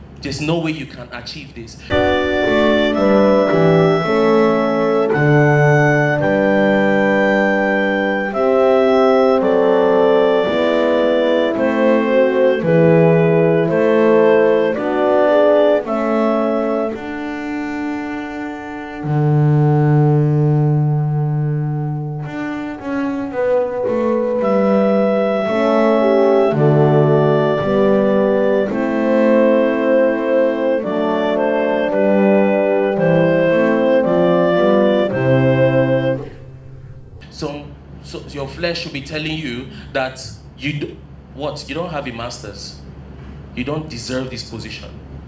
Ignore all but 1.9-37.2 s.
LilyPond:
<<
  \new Staff \with { instrumentName = "clarinet" } { \time 4/4 \tempo 4 = 56 d''4 e''2 fis''4 | g''2 e''4 d''4~ | d''4 c''4 b'4 c''4 | d''4 e''4 fis''2~ |
fis''1~ | fis''4 e''2 d''4~ | d''4 c''2 d''8 c''8 | b'4 c''4 d''4 c''4 | }
  \new Staff \with { instrumentName = "horn" } { \time 4/4 fis'4 b'8 g'8 a'2 | b'2 g'4 a'4 | e'4. fis'8 gis'4 a'4 | fis'8 gis'8 a'2.~ |
a'1 | b'2 a'8 g'8 fis'4 | g'4 e'2 d'4~ | d'4 e'4 f'4 e'4 | }
  \new Staff \with { instrumentName = "horn" } { \time 4/4 d'2 cis'4 d'4~ | d'2 c'2 | b4 c'4 e'2 | d'4 cis'4 d'2~ |
d'1~ | d'2 cis'4 a4 | b4 c'2 a4 | g4. c'4 b8 c'4 | }
  \new Staff \with { instrumentName = "double bass" } { \time 4/4 b8 a8 g8 e8 a4 d4 | g2 c'4 fis4 | gis4 a4 e4 a4 | b4 a4 d'2 |
d2. d'8 cis'8 | b8 a8 g4 a4 d4 | g4 a2 fis4 | g4 e8 a8 f8 g8 c4 | }
>>